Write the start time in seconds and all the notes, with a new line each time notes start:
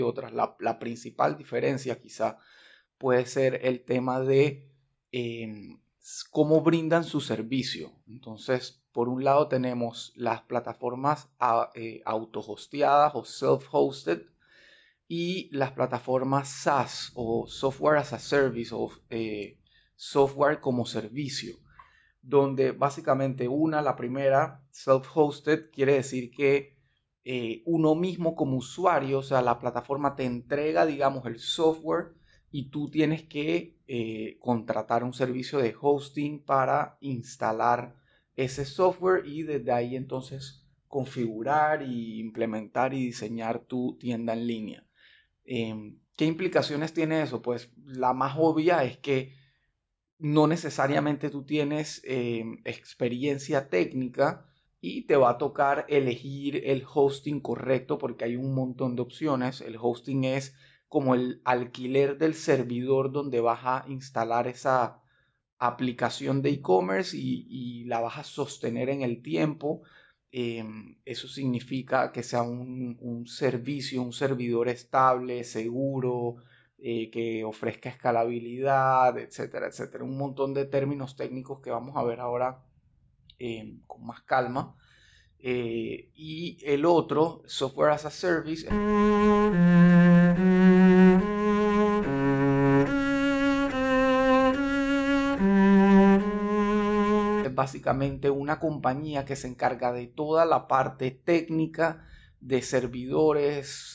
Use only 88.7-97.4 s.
88.70 G#3
89.52 F3
90.36 F#3
91.19 G#3
92.05 C#3
92.87 C#4
93.71 C4
94.54 C#4
95.38 G3
96.19 G#3